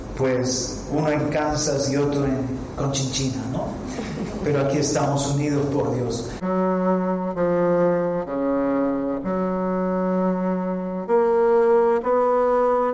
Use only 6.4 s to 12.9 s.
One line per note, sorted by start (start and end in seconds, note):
6.41 7.34 F#3
7.34 8.25 F3
8.25 9.19 C#3
9.24 11.07 F#3
11.07 12.01 A#3
12.02 12.93 B3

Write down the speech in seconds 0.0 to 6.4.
pues uno en Kansas y otro en Conchinchina, ¿no? pero aquí estamos unidos por Dios.